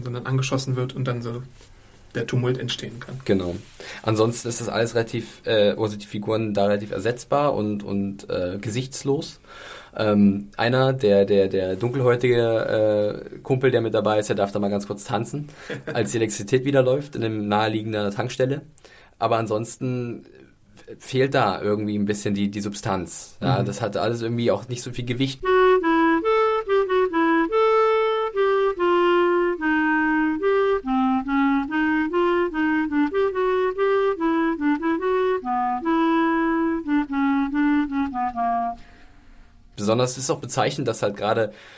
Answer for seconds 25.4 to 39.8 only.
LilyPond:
\new Staff \with { instrumentName = "clarinet" } { \time 4/4 \tempo 4 = 144 fis'4 e'4 a'4 g'8 fis'8 | e'4 a'2 g'4 | f'2 dis'2 | g'4 c'4 cis'4 dis'4 |
f'4 dis'4 d'8 g'8 fis'4 | g'4 e'4 d'8 e'8 fis'4 | b4 e'2~ e'8 d'8 | cis'4 d'4 cis'8 b8 ais4 | }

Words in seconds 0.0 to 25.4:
sondern angeschossen wird und dann so der Tumult entstehen kann. Genau. Ansonsten ist das alles relativ, äh, also die Figuren da relativ ersetzbar und, und äh, gesichtslos. Ähm, einer, der, der, der dunkelhäutige äh, Kumpel, der mit dabei ist, der darf da mal ganz kurz tanzen, als die Elektrizität wieder läuft in einem naheliegenden Tankstelle. Aber ansonsten fehlt da irgendwie ein bisschen die, die Substanz. Ja, Mhm. Das hat alles irgendwie auch nicht so viel Gewicht.